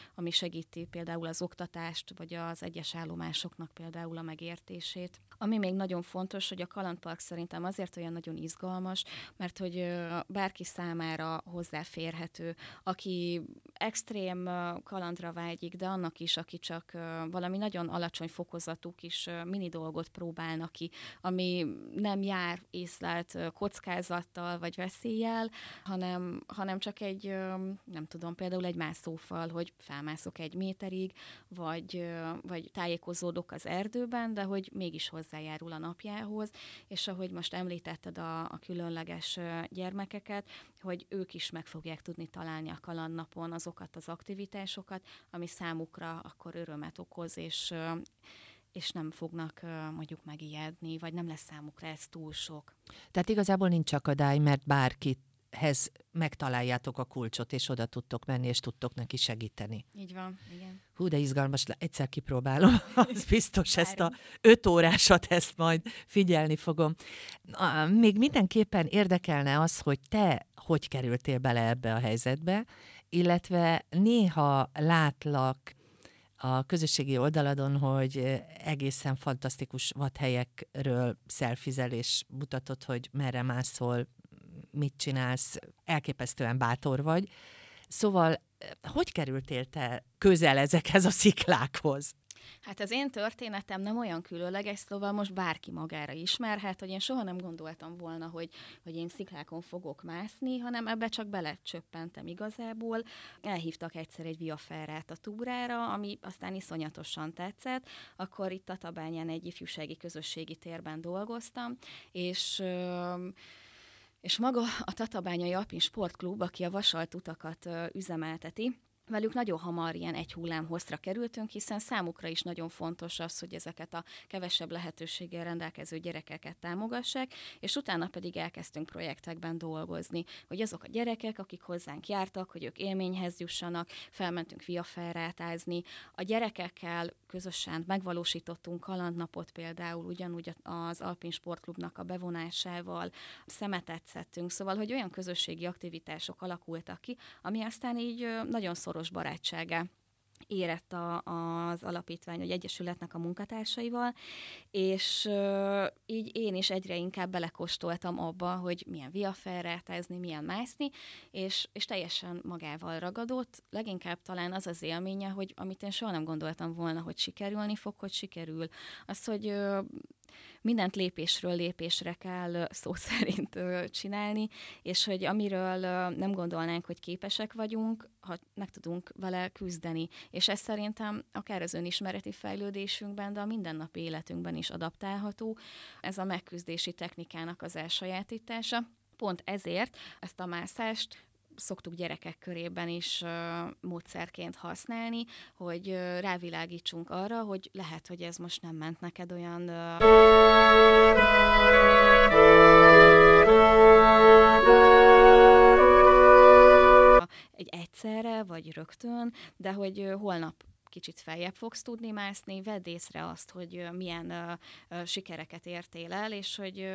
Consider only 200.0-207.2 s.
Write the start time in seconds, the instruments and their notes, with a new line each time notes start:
200.00 bassoon A3, clarinet A4, oboe C#5, flute E5
201.14 bassoon G#3, clarinet B4, oboe B4
201.72 oboe C#5
202.30 bassoon E3, clarinet A4, oboe D5
202.91 clarinet G#4
203.45 bassoon A3, clarinet A4, oboe C#5
204.62 bassoon A#3, clarinet F#4, flute F#5
205.77 bassoon B3, flute D5
206.05 oboe B4